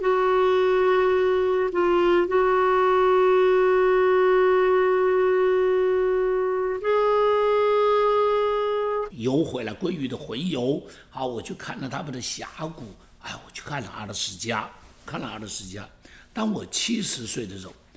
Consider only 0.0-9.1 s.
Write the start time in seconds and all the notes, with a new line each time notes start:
0.00 F#4
1.71 F4
2.27 F#4
6.81 G#4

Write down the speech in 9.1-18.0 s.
游回来鲑鱼的回游，好，我去看了他们的峡谷，哎，我去看了阿拉斯加，看了阿拉斯加。当我七十岁的时候，